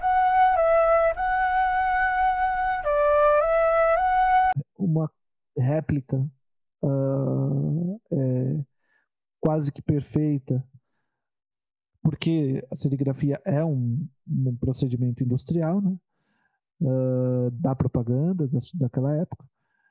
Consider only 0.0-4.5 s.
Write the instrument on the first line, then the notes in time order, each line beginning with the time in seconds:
flute
0.00 F#5
0.56 E5
1.15 F#5
2.84 D5
3.40 E5
3.96 F#5